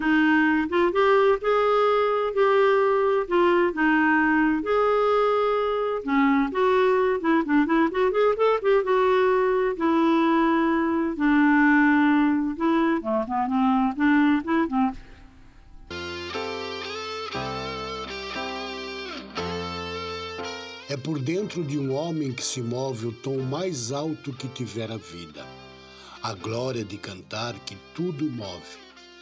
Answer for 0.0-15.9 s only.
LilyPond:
\new Staff \with { instrumentName = "clarinet" } { \time 4/4 \tempo 4 = 129 dis'4. f'8 g'4 gis'4~ | gis'4 g'2 f'4 | dis'2 gis'2~ | gis'4 cis'4 fis'4. e'8 |
d'8 e'8 fis'8 gis'8 a'8 g'8 fis'4~ | fis'4 e'2. | d'2. e'4 | a8 b8 c'4 d'4 e'8 c'8 | }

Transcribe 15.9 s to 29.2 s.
É por dentro de um homem que se move o tom mais alto que tiver a vida, a glória de cantar que tudo move